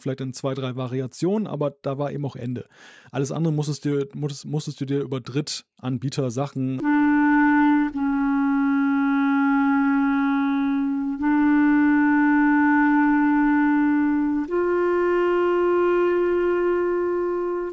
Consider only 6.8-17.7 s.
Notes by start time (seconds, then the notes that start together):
6.80 D4
7.93 C#4
11.18 D4
14.47 F4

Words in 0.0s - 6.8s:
vielleicht in zwei, drei Variationen, aber da war eben auch Ende. Alles andere musstest du, musstest, musstest du dir über Drittanbieter Sachen,